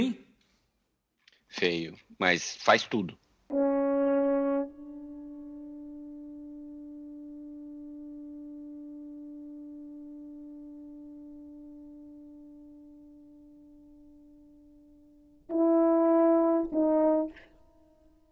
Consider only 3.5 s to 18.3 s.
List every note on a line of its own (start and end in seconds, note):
3.50 4.69 C#4
4.69 15.49 D4
15.49 16.69 E4
16.71 17.31 D#4